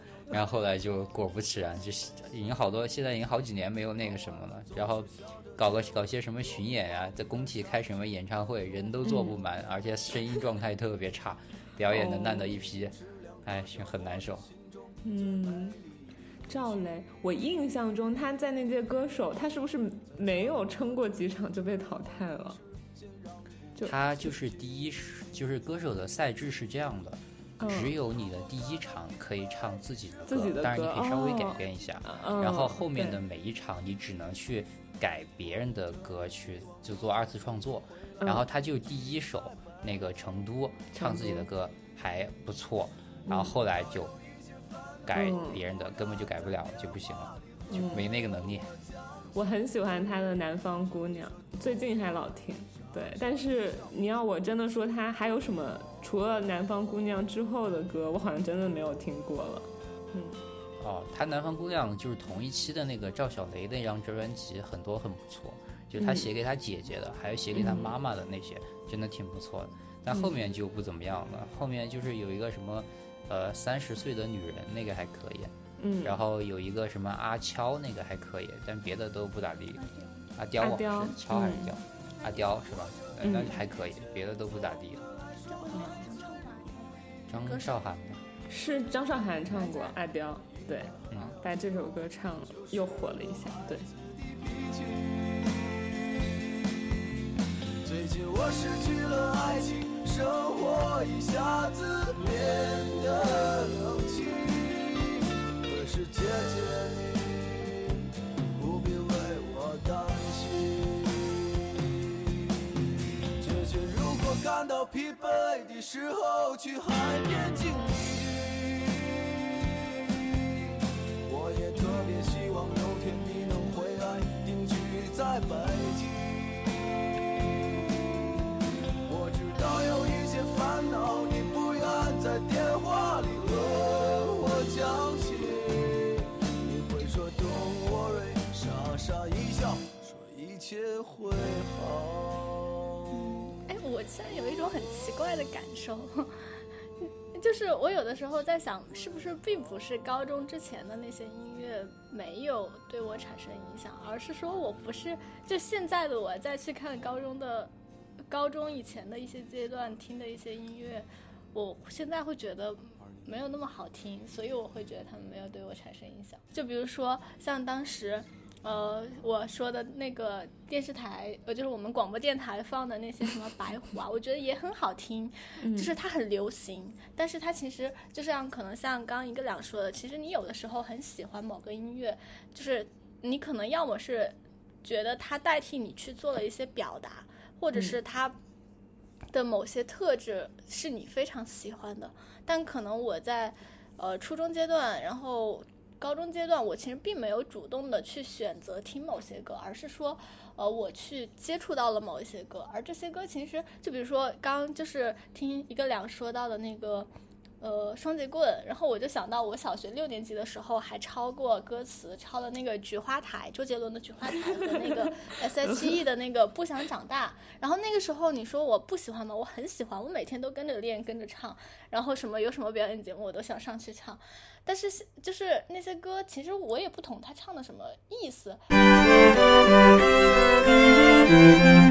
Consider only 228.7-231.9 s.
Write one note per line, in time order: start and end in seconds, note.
228.70 229.03 G3
228.70 229.33 D4
228.70 229.03 B4
228.70 229.35 G5
229.03 229.34 A3
229.03 229.36 C5
229.34 229.66 B3
229.34 230.63 G4
229.34 229.99 D5
229.34 229.68 D5
229.66 229.98 G3
229.66 229.97 B4
229.97 230.31 C4
229.97 231.90 C5
229.97 230.63 E5
230.31 230.63 B3
230.63 231.28 A3
230.63 230.96 C4
230.63 231.25 F5
230.96 231.28 D4
231.25 231.56 E3
231.25 231.60 E4
231.25 231.89 G5
231.56 231.89 F3
231.56 231.90 C4